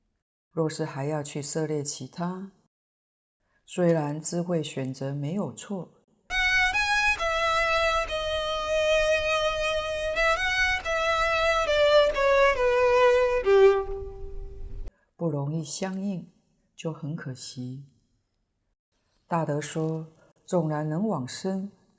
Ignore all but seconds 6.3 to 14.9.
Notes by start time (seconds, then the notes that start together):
6.30 F#5
6.73 G#5
7.19 E5
8.08 D#5
10.15 E5
10.36 F#5
10.84 E5
11.66 D5
12.14 C#5
12.55 B4
13.43 G4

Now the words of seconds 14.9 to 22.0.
不容易相应，就很可惜。大德说，纵然能往生，